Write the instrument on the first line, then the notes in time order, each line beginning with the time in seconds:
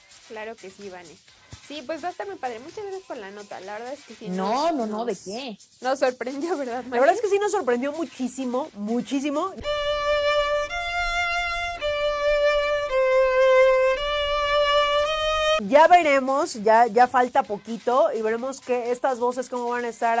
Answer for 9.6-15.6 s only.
violin
9.63 D5
10.69 F5
11.80 D5
12.89 C5
13.96 D5
15.05 D#5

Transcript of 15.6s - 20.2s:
Ya veremos, ya, ya falta poquito y veremos que estas voces cómo van a estar